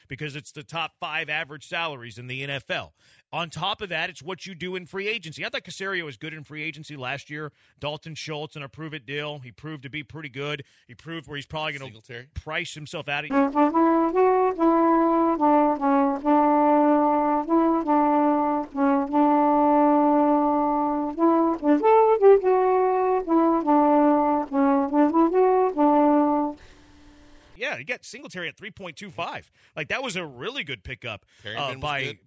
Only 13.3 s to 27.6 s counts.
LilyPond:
\new Staff \with { instrumentName = "saxophone" } { \time 4/4 \tempo 4 = 145 cis'8 d'8 e'4 fis'4 e'4~ | e'4 d'4 cis'4 d'4~ | d'2 e'4 d'4~ | d'4 cis'4 d'2~ |
d'2. e'4 | d'8 a'4 g'8 fis'2 | e'4 d'2 cis'4 | d'8 e'8 fis'4 d'2 | }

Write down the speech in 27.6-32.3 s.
Yeah, he got Singletary at three point two five. Like that was a really good pickup uh, by good.